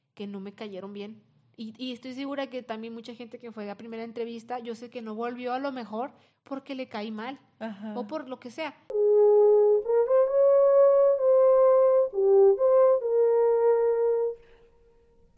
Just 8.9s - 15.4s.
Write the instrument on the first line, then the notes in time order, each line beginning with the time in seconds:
horn
8.90 G#4
9.84 A#4
10.07 C5
10.27 C#5
11.18 C5
12.12 G4
12.57 C5
13.01 A#4